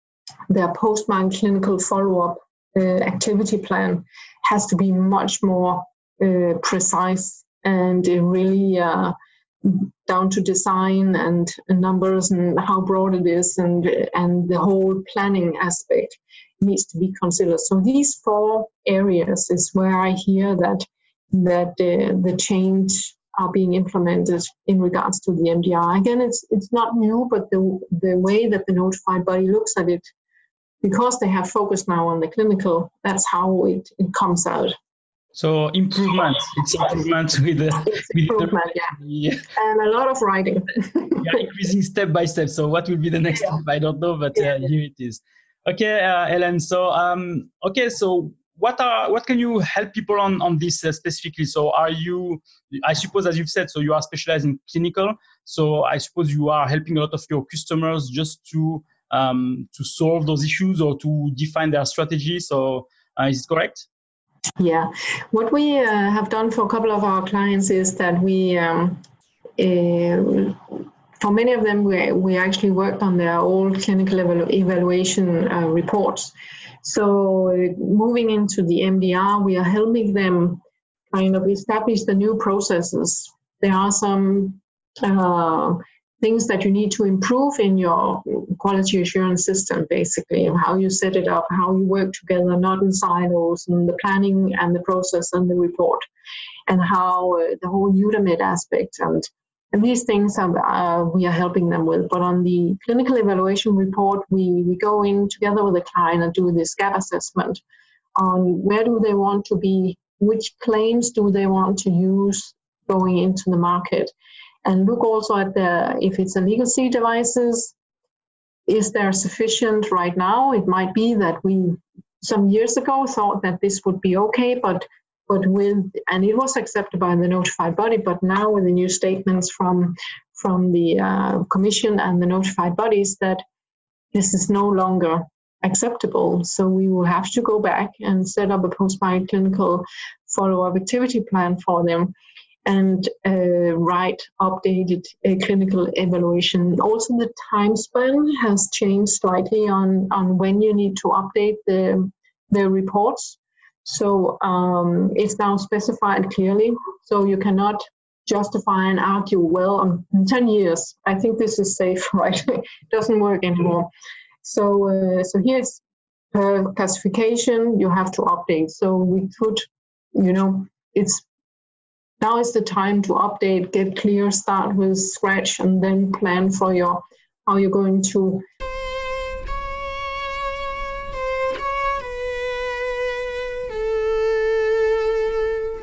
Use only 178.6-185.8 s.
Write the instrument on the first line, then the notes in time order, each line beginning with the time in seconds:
viola
178.60 C5
179.47 C#5
181.13 C5
181.58 C#5
182.00 B4
183.69 A4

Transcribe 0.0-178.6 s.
their post-market clinical follow-up uh, activity plan has to be much more uh, precise and really uh, down to design and numbers and how broad it is and and the whole planning aspect needs to be considered. So these four areas is where i hear that that uh, the change are being implemented in regards to the mdr again it's it's not new but the the way that the notified body looks at it because they have focused now on the clinical that's how it, it comes out So improvement, it's improvement with, the, with improvement, the, yeah. yeah. and a lot of writing. yeah, increasing step by step. So what will be the next yeah. step? I don't know, but uh, here it is. Okay, uh, Ellen. So um, okay, so what are what can you help people on on this uh, specifically? So are you? I suppose, as you've said, so you are specialized in clinical. So I suppose you are helping a lot of your customers just to um, to solve those issues or to define their strategy. So uh, is it correct? Yeah, what we uh, have done for a couple of our clients is that we, um, uh, for many of them, we, we actually worked on their old clinical evalu- evaluation uh, reports. So moving into the MDR, we are helping them kind of establish the new processes. There are some uh, things that you need to improve in your quality assurance system, basically, how you set it up, how you work together, not in silos, and the planning and the process and the report, and how uh, the whole EUDAMED aspect and and these things are, uh, we are helping them with. But on the clinical evaluation report, we, we go in together with the client and do this gap assessment on where do they want to be, which claims do they want to use going into the market, and look also at the if it's a legacy devices is there sufficient right now? It might be that we some years ago thought that this would be okay but but with and it was accepted by the notified body but now with the new statements from from the uh, commission and the notified bodies that this is no longer acceptable. So we will have to go back and set up a post-market clinical follow-up activity plan for them and uh, write updated uh, clinical evaluation. Also, the time span has changed slightly on, on when you need to update the, the reports. So um, it's now specified clearly. So you cannot justify and argue, well, in 10 years, I think this is safe, right? it doesn't work anymore. So, uh, so here's per classification, you have to update. So we could, you know, it's now is the time to update, get clear, start with scratch, and then plan for your how you're going to